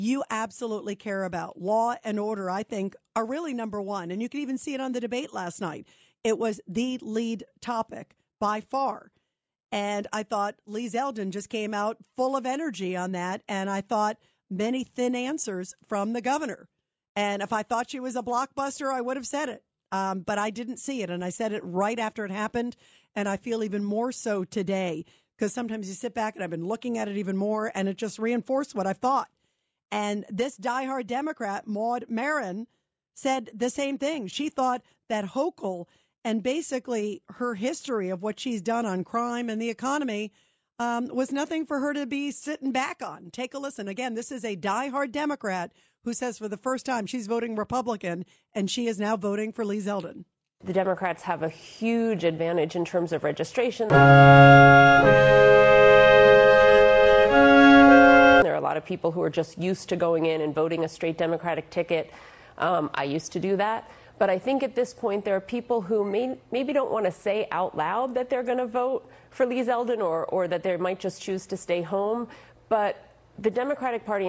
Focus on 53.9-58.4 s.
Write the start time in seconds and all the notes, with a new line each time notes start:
53.90 C#3 G#4 C#5 F5
55.02 G#3 C5 D#5
57.28 C#4 C#5 F5
57.87 C5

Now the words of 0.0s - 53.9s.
you absolutely care about. Law and order, I think, are really number one. And you can even see it on the debate last night. It was the lead topic by far. And I thought Lee Zeldin just came out full of energy on that. And I thought many thin answers from the governor. And if I thought she was a blockbuster, I would have said it. Um, but I didn't see it. And I said it right after it happened. And I feel even more so today because sometimes you sit back and I've been looking at it even more and it just reinforced what I thought. And this diehard Democrat, Maud Maron, said the same thing. She thought that Hochul and basically her history of what she's done on crime and the economy um, was nothing for her to be sitting back on. Take a listen. Again, this is a diehard Democrat who says for the first time she's voting Republican, and she is now voting for Lee Zeldin. The Democrats have a huge advantage in terms of registration.